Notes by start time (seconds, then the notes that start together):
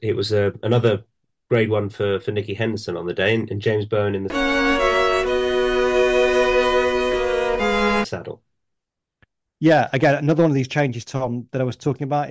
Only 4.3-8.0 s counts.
4.30 A#3 C#4 C#5 F#5
4.78 F#4 E5
5.23 B3 B4 D#5
7.13 A#3
7.58 G#3 G#4 F5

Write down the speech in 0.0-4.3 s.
It was a, another grade one for, for Nicky Henderson on the day and, and James Bowen in the